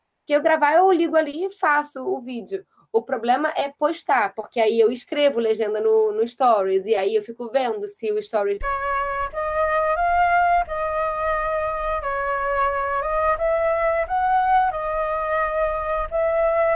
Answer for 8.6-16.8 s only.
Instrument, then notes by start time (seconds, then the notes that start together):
flute
8.62 C#5
9.33 D#5
9.96 F5
10.67 D#5
12.02 C#5
13.02 D#5
13.37 E5
14.07 F#5
14.71 D#5
16.11 E5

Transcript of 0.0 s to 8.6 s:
que eu gravar eu ligo ali e faço o vídeo. O problema é postar, porque aí eu escrevo legenda no, no Stories, e aí eu fico vendo se o Stories